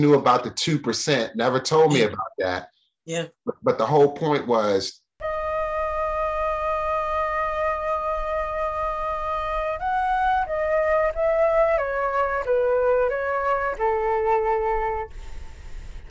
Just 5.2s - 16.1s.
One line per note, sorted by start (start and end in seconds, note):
5.20 9.79 D#5
9.79 10.45 F#5
10.46 11.12 D#5
11.14 11.78 E5
11.78 12.43 C#5
12.45 13.09 B4
13.09 13.75 C#5
13.78 15.10 A4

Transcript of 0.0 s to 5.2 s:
knew about the two percent. Never told me Yeah. about that. Yeah. But, but the whole point was